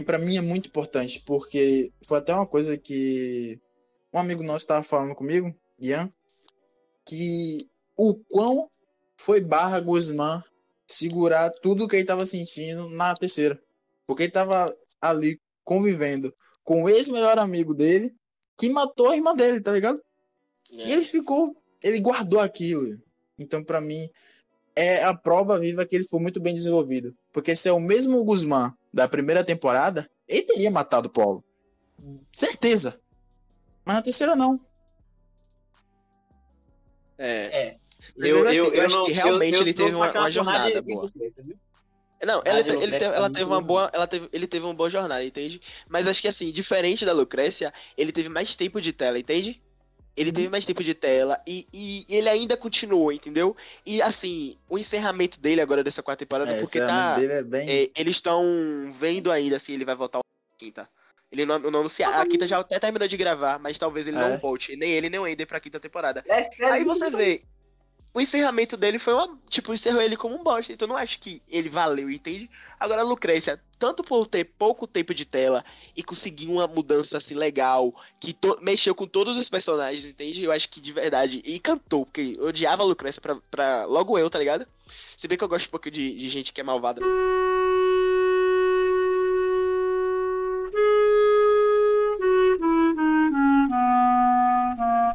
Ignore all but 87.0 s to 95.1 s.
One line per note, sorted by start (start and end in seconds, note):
87.00 90.69 F#4
90.72 92.18 G#4
92.18 92.55 F#4
92.58 92.94 E4
92.94 93.30 D#4
93.30 93.67 C#4
93.67 94.76 B3
94.76 95.13 A#3